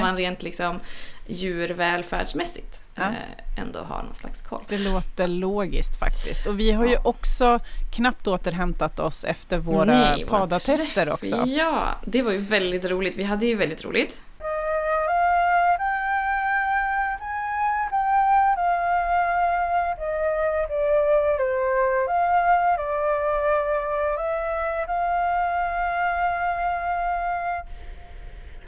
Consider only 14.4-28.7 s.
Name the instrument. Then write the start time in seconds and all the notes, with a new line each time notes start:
flute
14.40 D#5
15.07 F5
15.78 G5
17.19 G#5
17.91 G5
18.55 F5
19.97 D#5
20.68 D5
21.38 C5
22.07 F5
22.77 D5
24.16 E5
24.87 F5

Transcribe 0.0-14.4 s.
att man rent liksom djurvälfärdsmässigt Ja. eh, ändå har någon slags koll. Det låter logiskt faktiskt. Och vi har ju Ja. också knappt återhämtat oss efter våra Nej, padatester också. Ja, det var ju väldigt roligt. Vi hade ju väldigt roligt.